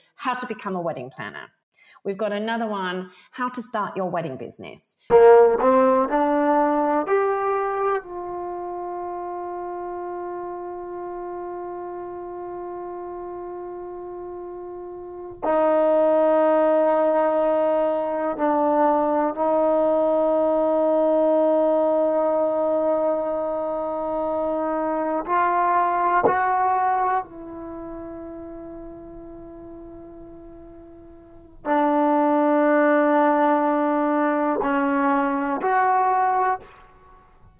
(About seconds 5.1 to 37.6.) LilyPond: \new Staff \with { instrumentName = "trombone" } { \time 4/4 \tempo 4 = 61 ais8 c'8 d'4 g'4 f'4~ | f'1~ | f'2~ f'8 dis'4.~ | dis'4. d'4 dis'4.~ |
dis'1~ | dis'8 f'4 fis'4 e'4.~ | e'2. d'4~ | d'2 cis'4 fis'4 | }